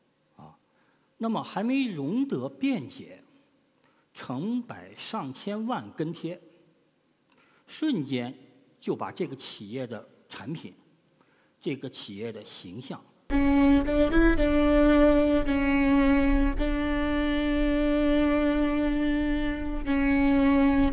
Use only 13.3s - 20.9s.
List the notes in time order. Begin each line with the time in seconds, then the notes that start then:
13.30 C#4
13.85 D4
14.11 E4
14.37 D4
15.45 C#4
16.58 D4
19.85 C#4